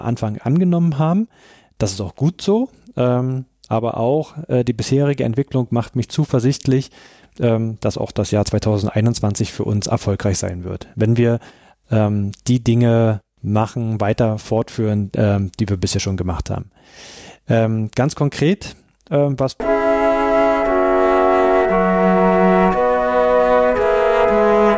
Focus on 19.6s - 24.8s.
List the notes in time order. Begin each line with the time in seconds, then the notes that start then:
19.60 C#4 E4 G#4 E5
20.63 A#3 C#4 F#4
21.69 F#3 F#4 A#4
22.71 B3 B4 D#5
23.74 A#3 G#4 E5
24.29 G#3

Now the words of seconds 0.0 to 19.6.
Anfang angenommen haben. Das ist auch gut so. Ähm, aber auch äh, die bisherige Entwicklung macht mich zuversichtlich, ähm, dass auch das Jahr 2021 für uns erfolgreich sein wird. Wenn wir ähm, die Dinge machen, weiter fortführen, ähm, die wir bisher schon gemacht haben. Ähm, ganz konkret, äh, was